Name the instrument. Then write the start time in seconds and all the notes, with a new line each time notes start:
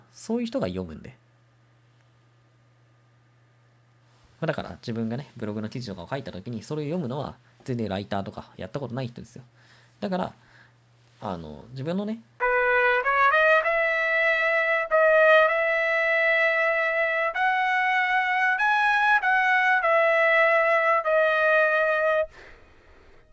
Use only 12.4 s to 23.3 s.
trumpet
12.40 B4
13.04 C#5
13.31 D#5
13.63 E5
14.91 D#5
15.48 E5
17.34 F#5
18.58 G#5
19.22 F#5
19.82 E5
21.04 D#5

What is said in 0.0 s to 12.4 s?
そういう人が読むんで。だから自分がね、ブログの記事とかを書いたときに、それを読むのは全然ライターとかやったことない人ですよ。だから、あの、自分のね、